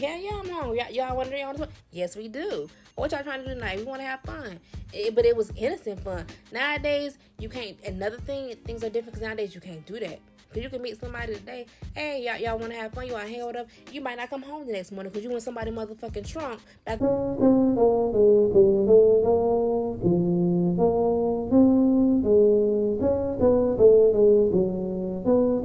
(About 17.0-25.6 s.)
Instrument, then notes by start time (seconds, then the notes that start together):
tuba
17.00 C#4
17.40 C4
17.76 A#3
18.12 G#3
18.53 G3
18.86 A3
19.23 A#3
20.03 F3
20.77 A#3
21.50 C4
22.23 G#3
23.00 C#4
23.39 B3
23.77 A3
24.13 G#3
24.52 F#3
25.25 B3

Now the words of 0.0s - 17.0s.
Yeah, yeah, I'm hungry. Y'all, y'all want to drink? Yes, we do. What y'all trying to do tonight? We want to have fun. It, but it was innocent fun. Nowadays, you can't. Another thing, things are different because nowadays you can't do that. Cause you can meet somebody today. Hey, y'all, y'all want to have fun? You hang with them? You might not come home the next morning because you in somebody motherfucking trunk about